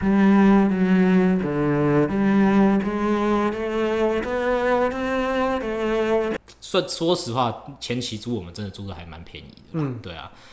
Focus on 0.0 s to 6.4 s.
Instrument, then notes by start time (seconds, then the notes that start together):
cello
0.01 G3
0.70 F#3
1.42 D3
2.09 G3
2.83 G#3
3.52 A3
4.23 B3
4.91 C4
5.61 A3